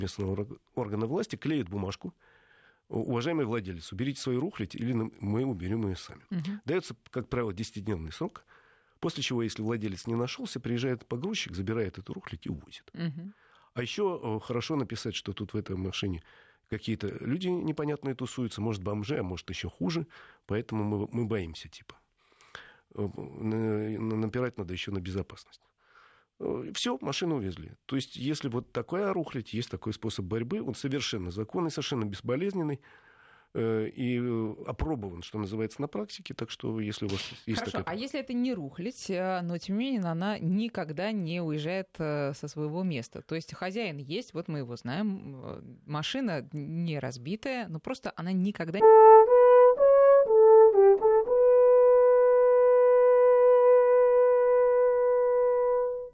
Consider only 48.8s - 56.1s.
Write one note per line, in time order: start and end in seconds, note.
48.80 49.27 A4
49.27 49.75 B4
49.77 50.25 C#5
50.26 50.73 A4
50.73 50.97 G4
51.00 51.25 A4
51.26 56.13 B4